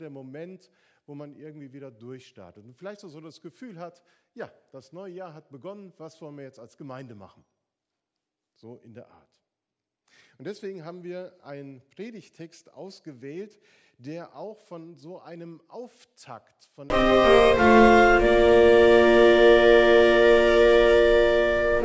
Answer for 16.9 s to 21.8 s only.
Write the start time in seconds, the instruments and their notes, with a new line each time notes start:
16.90 double bass C4, viola G4 C5, clarinet D#5
17.24 double bass A#3
17.56 double bass A3, viola F4, clarinet F5
18.19 double bass A#3, clarinet D5
18.26 viola A#4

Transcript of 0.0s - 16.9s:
der Moment, wo man irgendwie wieder durchstartet und vielleicht so das Gefühl hat, ja, das neue Jahr hat begonnen, was wollen wir jetzt als Gemeinde machen? So in der Art. Und deswegen haben wir einen Predigtext ausgewählt, der auch von so einem Auftakt, von